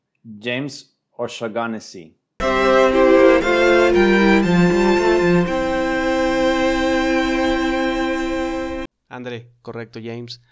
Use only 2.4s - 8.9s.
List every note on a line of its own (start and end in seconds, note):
2.40 3.15 C4
2.40 2.92 G4
2.40 2.91 C5
2.40 2.91 E5
2.92 3.43 E4
2.92 3.41 G4
2.92 3.41 C5
3.15 3.41 A#3
3.41 3.93 A3
3.41 4.20 F4
3.41 3.92 C5
3.41 3.92 F5
3.92 4.44 G3
3.92 4.43 A#4
3.92 4.42 G5
4.20 4.43 E4
4.42 4.69 F3
4.42 5.45 F4
4.42 8.85 C5
4.42 5.43 A5
4.72 4.97 G3
4.97 5.21 A3
5.21 5.46 F3
5.46 8.85 C4
5.46 8.85 E4
5.46 8.85 G5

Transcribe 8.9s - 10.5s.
André, correcto, James.